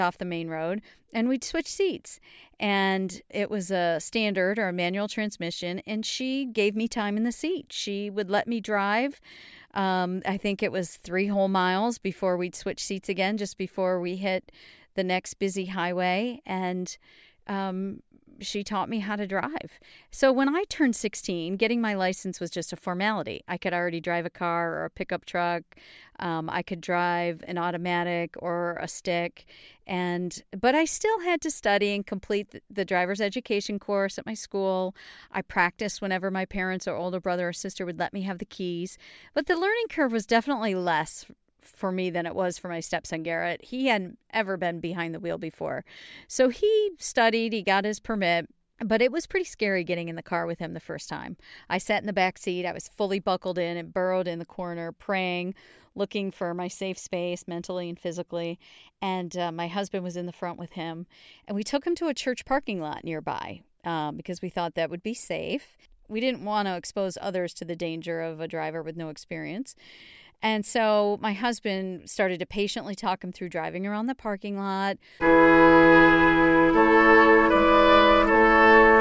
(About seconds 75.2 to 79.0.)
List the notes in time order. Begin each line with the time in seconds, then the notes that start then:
75.20 E3 E4 G#4 B4
76.73 A3 A4 C#5
77.49 G#3 B4 D5
78.25 A4 C#5
78.31 A3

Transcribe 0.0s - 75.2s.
off the main road and we'd switch seats. And it was a standard or a manual transmission and she gave me time in the seat. She would let me drive um, i think it was three whole miles before we'd switch seats again just before we hit the next busy highway. And um, she taught me how to drive. So when I turned 16, getting my license was just a formality. I could already drive a car or a pickup truck. Um, I could drive an automatic or a stick, and but I still had to study and complete the driver's education course at my school. I practiced whenever my parents or older brother or sister would let me have the keys, but the learning curve was definitely less for me than it was for my stepson Garrett. He hadn't ever been behind the wheel before. So he studied, he got his permit, but it was pretty scary getting in the car with him the first time. I sat in the back seat, I was fully buckled in and burrowed in the corner, praying, looking for my safe space mentally and physically. And uh, my husband was in the front with him. And we took him to a church parking lot nearby um, because we thought that would be safe. We didn't want to expose others to the danger of a driver with no experience. And so my husband started to patiently talk him through driving around the parking lot.